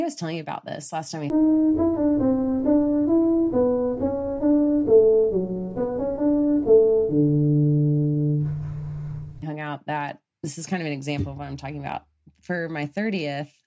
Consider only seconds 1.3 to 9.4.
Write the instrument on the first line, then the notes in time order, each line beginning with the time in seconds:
tuba
1.30 D#4
1.77 E4
1.96 D4
2.19 C4
2.65 D4
3.07 E4
3.52 B3
3.99 C#4
4.40 D4
4.87 A3
5.31 F#3
5.76 B3
5.98 C#4
6.17 D4
6.65 A3
7.09 D3